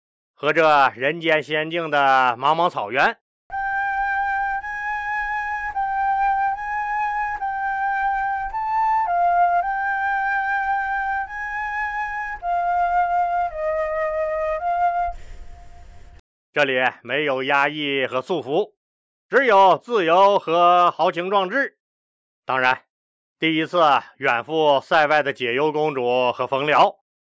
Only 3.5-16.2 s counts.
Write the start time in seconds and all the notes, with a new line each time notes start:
3.50 G5
4.60 G#5
5.74 G5
6.54 G#5
7.39 G5
8.51 A5
9.06 F5
9.61 G5
11.27 G#5
12.41 F5
13.51 D#5
14.59 F5